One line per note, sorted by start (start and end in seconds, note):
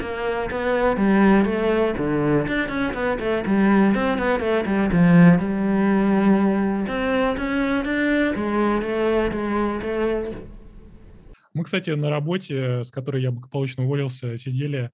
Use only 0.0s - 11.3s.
0.00 0.49 A#3
0.50 0.96 B3
0.96 1.45 G3
1.45 1.94 A3
1.97 2.46 D3
2.47 2.68 D4
2.68 2.93 C#4
2.93 3.18 B3
3.19 3.44 A3
3.46 3.94 G3
3.94 4.18 C4
4.18 4.40 B3
4.40 4.64 A3
4.65 4.90 G3
4.92 5.38 F3
5.38 6.86 G3
6.87 7.36 C4
7.37 7.84 C#4
7.84 8.33 D4
8.35 8.81 G#3
8.81 9.31 A3
9.31 9.80 G#3
9.81 10.31 A3